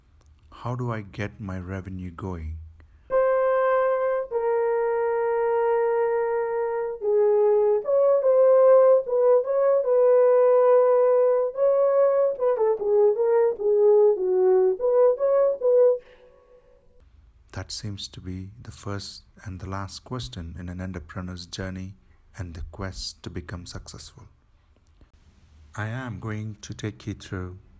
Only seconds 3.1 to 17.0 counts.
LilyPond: \new Staff \with { instrumentName = "horn" } { \time 4/4 \tempo 4 = 149 c''2. ais'4~ | ais'1~ | ais'4.~ ais'16 gis'2 cis''16~ | cis''8. c''2 b'4 cis''16~ |
cis''8. b'2.~ b'16~ | b'4 cis''2 b'8 a'8 | gis'4 ais'4 gis'4. fis'8~ | fis'4 b'4 cis''4 b'4 | }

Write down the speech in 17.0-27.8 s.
That seems to be the first and the last question in an entrepreneur's journey and the quest to become successful. I am going to take you through